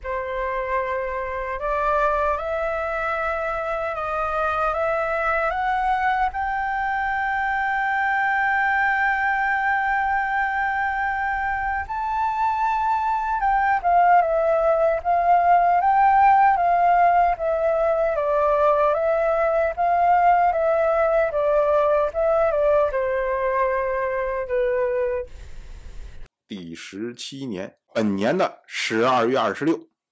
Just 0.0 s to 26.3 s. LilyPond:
\new Staff \with { instrumentName = "flute" } { \time 4/4 \tempo 4 = 76 c''2 d''4 e''4~ | e''4 dis''4 e''4 fis''4 | g''1~ | g''2. a''4~ |
a''4 g''8 f''8 e''4 f''4 | g''4 f''4 e''4 d''4 | e''4 f''4 e''4 d''4 | e''8 d''8 c''2 b'4 | }